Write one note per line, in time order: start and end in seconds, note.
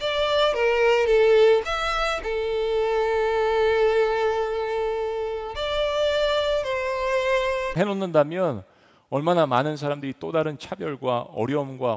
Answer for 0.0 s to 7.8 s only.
0.00 0.54 D5
0.54 1.06 A#4
1.06 1.62 A4
1.65 2.20 E5
2.23 5.55 A4
5.55 6.63 D5
6.63 7.74 C5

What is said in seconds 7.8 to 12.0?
해 놓는다면 얼마나 많은 사람들이 또 다른 차별과 어려움과